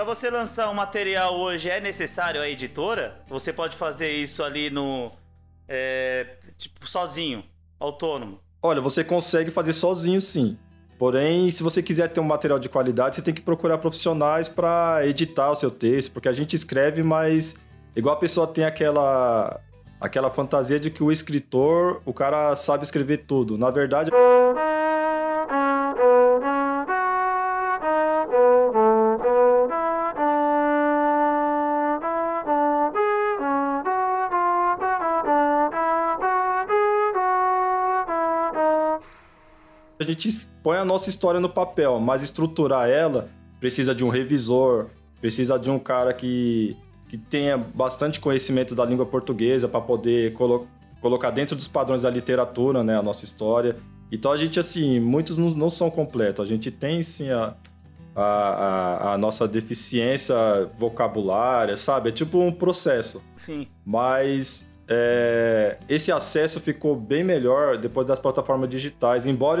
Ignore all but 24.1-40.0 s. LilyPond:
\new Staff \with { instrumentName = "trombone" } { \time 4/4 \tempo 4 = 129 b4 dis'2 cis'4 | b4 cis'4 fis'2 | dis'4 b4 a4 b4 | e'4 d'2.~ |
d'4 e'4 d'4 gis'4 | cis'4 fis'4 f'4 fis'8 e'8 | d'4 e'4 fis'4 gis'4 | fis'2 e'4 dis'4 | }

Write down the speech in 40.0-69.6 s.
a gente põe a nossa história no papel, mas estruturar ela precisa de um revisor, precisa de um cara que que tenha bastante conhecimento da língua portuguesa para poder colo colocar dentro dos padrões da literatura, né, a nossa história. Então a gente, assim, muitos não, não são completos. A gente tem, sim, a, a, a, a nossa deficiência vocabulária, sabe? É tipo um processo. Sim. Mas é, esse acesso ficou bem melhor depois das plataformas digitais. Embora